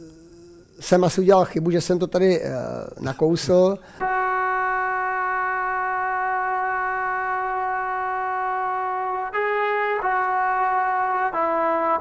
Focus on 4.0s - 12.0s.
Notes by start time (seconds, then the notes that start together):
4.00 F#4
9.33 G#4
10.02 F#4
11.33 E4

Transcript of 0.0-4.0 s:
jsem asi udělal chybu, že jsem to tady eh, nakousl.